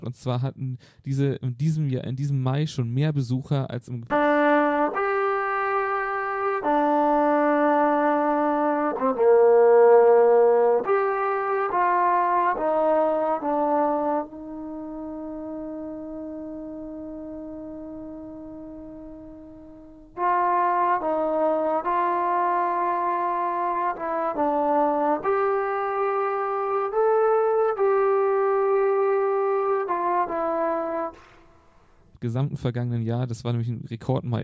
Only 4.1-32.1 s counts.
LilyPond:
\new Staff \with { instrumentName = "trombone" } { \time 4/4 \tempo 4 = 71 d'4 g'2 d'4~ | d'4.~ d'16 c'16 ais2 | g'4 f'4 dis'4 d'4 | dis'1~ |
dis'2. f'4 | dis'4 f'2~ f'8 e'8 | d'4 g'2 a'4 | g'2~ g'8 f'8 e'4 | }